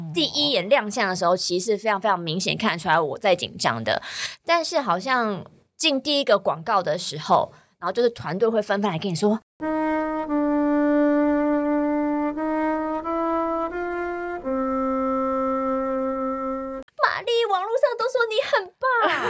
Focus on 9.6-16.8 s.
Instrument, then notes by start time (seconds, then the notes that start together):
bassoon
9.60 D#4
10.27 D4
12.35 D#4
13.03 E4
13.70 F4
14.42 C4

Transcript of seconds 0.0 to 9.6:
第一眼亮相的时候，其实是非常非常明显看出来我在紧张的。但是好像进第一个广告的时候，然后就是团队会纷纷来跟你说。